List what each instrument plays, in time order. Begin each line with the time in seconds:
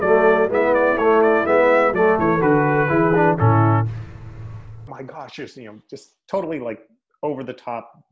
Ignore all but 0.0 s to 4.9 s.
0.00 tuba F#3, trombone A3, horn A4, trumpet D5
0.48 tuba G#3, trombone B3, horn E4, trumpet E5
0.74 trumpet D5
0.96 tuba A3, trombone A3, trumpet C#5
1.22 trumpet D5
1.45 tuba G#3, trombone B3, trumpet E5
1.91 tuba F#3, trombone A3, horn A4, trumpet D5
2.18 tuba E3, trumpet C#5
2.40 tuba D3, trombone F#4, trumpet B4
2.88 tuba E3, trombone E4, horn G#4
3.14 trombone D4
3.37 tuba A2, trombone C#4, horn E4, trumpet A4